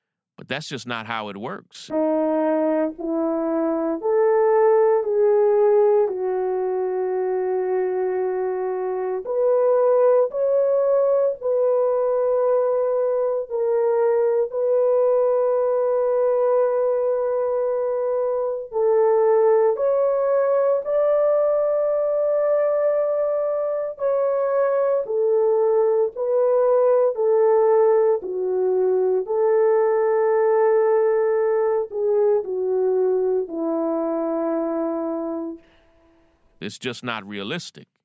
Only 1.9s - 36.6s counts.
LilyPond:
\new Staff \with { instrumentName = "horn" } { \time 4/4 \tempo 4 = 57 dis'4 e'4 a'4 gis'4 | fis'2. b'4 | cis''4 b'2 ais'4 | b'1 |
a'4 cis''4 d''2~ | d''4 cis''4 a'4 b'4 | a'4 fis'4 a'2~ | a'8 gis'8 fis'4 e'2 | }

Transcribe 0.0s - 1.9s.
but that's just not how it works.